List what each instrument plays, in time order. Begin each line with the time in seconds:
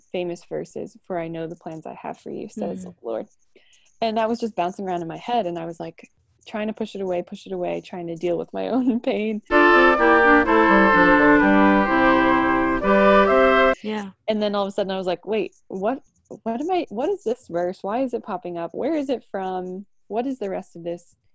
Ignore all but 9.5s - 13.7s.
9.50 bassoon D4, clarinet F4, oboe A4, flute D5
9.73 bassoon C4
9.97 bassoon A#3, clarinet E4, oboe G4
10.23 clarinet D4
10.43 bassoon A3, clarinet E4, oboe A4, flute C5
10.68 bassoon G3
10.92 bassoon F3, clarinet D4
11.17 bassoon D3
11.38 bassoon G3, oboe G4, flute B4
11.84 bassoon C3, clarinet E4, flute C5
12.80 bassoon G3, clarinet G4, oboe B4, flute D5
13.26 bassoon C4, oboe C5, flute E5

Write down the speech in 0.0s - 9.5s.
famous verses, for I know the plans I have for you, says the Lord. And that was just bouncing around in my head. And I was like trying to push it away, push it away, trying to deal with my own pain